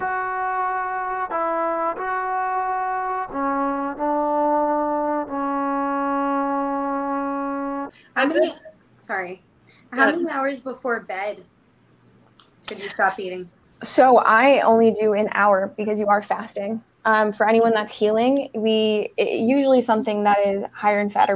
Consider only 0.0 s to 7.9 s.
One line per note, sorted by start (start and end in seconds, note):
0.00 1.30 F#4
1.30 1.96 E4
1.97 3.28 F#4
3.31 3.97 C#4
3.97 5.27 D4
5.27 7.89 C#4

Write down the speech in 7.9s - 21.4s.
how many sorry how ahead. many hours before bed should you stop eating So I only do an hour because you are fasting. Um, for anyone that's healing, we it, usually something that is higher in fat or